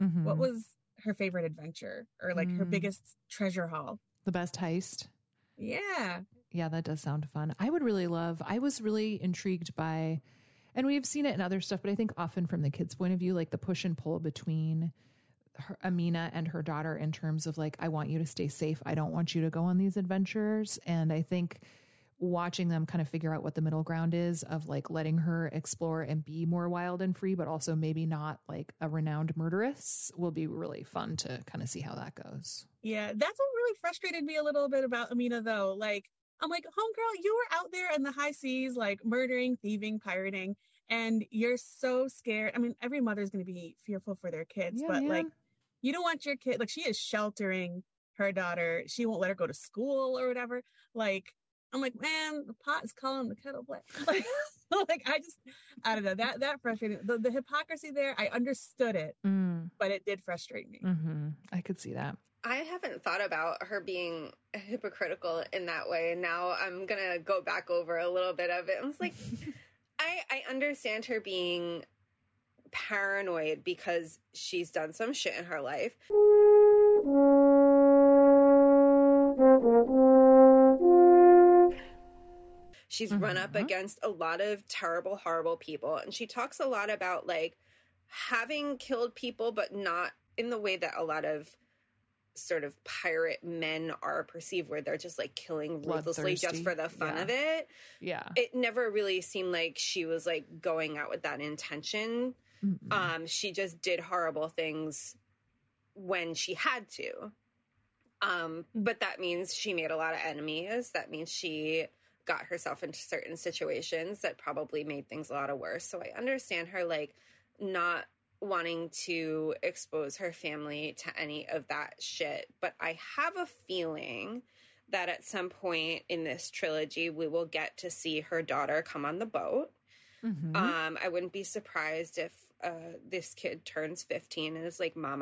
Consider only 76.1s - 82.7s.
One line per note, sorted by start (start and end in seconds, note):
76.10 77.03 G#4
77.03 79.36 C#4
79.36 79.60 C4
79.62 79.85 A#3
79.86 80.79 C4
80.79 81.73 F4